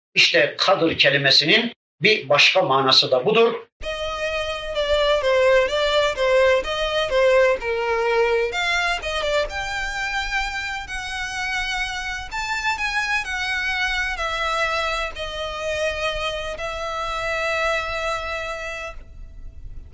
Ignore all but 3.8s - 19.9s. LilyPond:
\new Staff \with { instrumentName = "violin" } { \time 4/4 \tempo 4 = 127 dis''2 d''4 c''4 | d''4 c''4 dis''4 c''4 | ais'2 f''4 dis''8 d''8 | g''2. fis''4~ |
fis''2 a''4 gis''4 | fis''2 e''2 | dis''2. e''4~ | e''1 | }